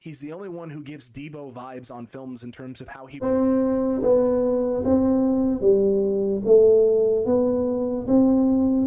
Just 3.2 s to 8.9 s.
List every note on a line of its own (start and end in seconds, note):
3.21 4.02 C4
4.02 4.83 B3
4.84 5.60 C4
5.60 6.41 G3
6.45 7.25 A3
7.25 8.06 B3
8.06 8.86 C4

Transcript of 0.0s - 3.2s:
He's the only one who gives Deebo vibes on films in terms of how he